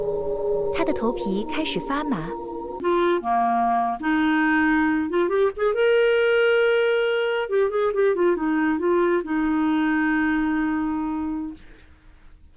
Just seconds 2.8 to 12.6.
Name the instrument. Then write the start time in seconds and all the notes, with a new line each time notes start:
clarinet
2.80 F4
3.21 A#3
4.00 D#4
5.09 F4
5.28 G4
5.56 G#4
5.73 A#4
7.49 G4
7.70 G#4
7.93 G4
8.15 F4
8.36 D#4
8.78 F4
9.23 D#4